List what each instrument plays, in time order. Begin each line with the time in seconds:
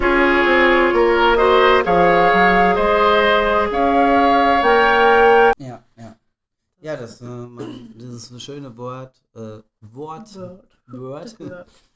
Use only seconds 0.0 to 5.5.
0.00 bassoon C#4, clarinet F4, oboe G#4, flute C#5
0.44 bassoon C4
0.93 bassoon A#3, oboe A#4
1.35 clarinet F#4, oboe C5, flute D#5
1.83 bassoon F3, clarinet G#4, oboe C#5, flute F5
2.32 bassoon F#3
2.75 bassoon G#3, oboe C5, flute D#5
3.70 bassoon C#4, oboe C#5, flute F5
4.62 bassoon A#3, clarinet A#4, flute G5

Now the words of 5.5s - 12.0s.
Ja, ja. Ja, das, äh, man, dieses schöne Wort, äh, Wort, Word. Word,